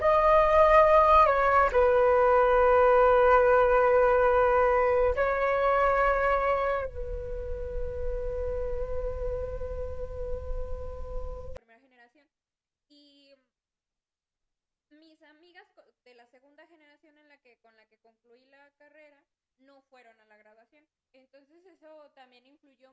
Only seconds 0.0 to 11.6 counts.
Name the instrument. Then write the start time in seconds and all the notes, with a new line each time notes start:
flute
0.00 D#5
1.26 C#5
1.71 B4
5.15 C#5
6.85 B4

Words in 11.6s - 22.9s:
primera generación. Y mis amigas de la segunda generación en la que con la que concluí la carrera no fueron a la graduación. Entonces eso también influyó